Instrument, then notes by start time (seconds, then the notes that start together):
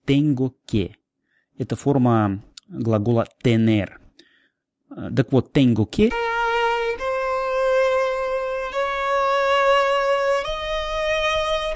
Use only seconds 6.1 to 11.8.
violin
6.10 A#4
6.99 C5
8.72 C#5
10.44 D#5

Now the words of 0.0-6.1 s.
Tengo que. Это форма глагола tener. Так вот, tengo que